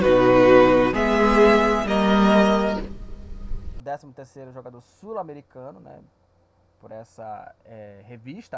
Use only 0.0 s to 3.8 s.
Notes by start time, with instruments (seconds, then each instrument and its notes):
0.00 cello B2, viola D#4, violin F#4 B4
0.92 cello G#3, viola B3, violin G#4 E5
1.84 cello G3, viola A#3, violin A#4 D#5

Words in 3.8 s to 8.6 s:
13 terceiro jogador sul-americano, né? Por essa é, revista